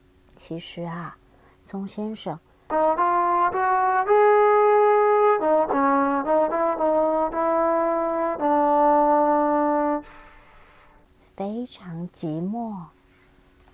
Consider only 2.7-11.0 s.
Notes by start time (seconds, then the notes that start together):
2.70 D#4
2.97 F4
3.52 F#4
4.06 G#4
5.40 D#4
5.72 C#4
6.24 D#4
6.50 E4
6.77 D#4
7.31 E4
8.39 D4